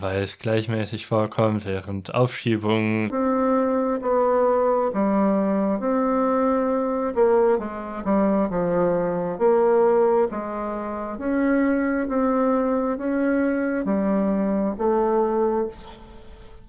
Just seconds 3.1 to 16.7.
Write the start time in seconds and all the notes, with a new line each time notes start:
3.10 C4
4.01 B3
4.93 G3
5.79 C4
7.15 A#3
7.58 G#3
8.04 G3
8.49 F3
9.38 A#3
10.30 G#3
11.18 C#4
12.08 C4
12.98 C#4
13.84 G3
14.78 A3